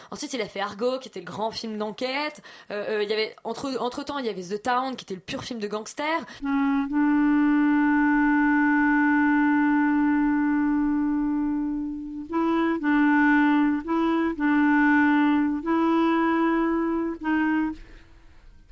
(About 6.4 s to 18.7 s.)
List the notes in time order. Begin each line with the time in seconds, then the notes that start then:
6.40 C#4
6.87 D4
12.29 E4
12.79 D4
13.84 E4
14.36 D4
15.62 E4
17.20 D#4